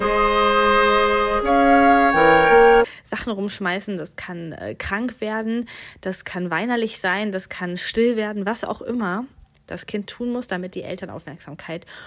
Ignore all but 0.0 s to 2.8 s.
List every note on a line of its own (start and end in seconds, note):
0.00 1.41 G#3
0.00 2.13 G#4
0.00 1.41 C5
0.00 1.42 D#5
1.42 2.13 C#4
1.42 2.84 C#5
1.42 2.11 F5
2.11 2.49 E3
2.11 2.84 A#4
2.11 2.82 G5
2.49 2.84 A#3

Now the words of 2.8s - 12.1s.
Sachen rumschmeißen, das kann äh, krank werden, das kann weinerlich sein, das kann still werden, was auch immer das Kind tun muss, damit die Eltern Aufmerksamkeit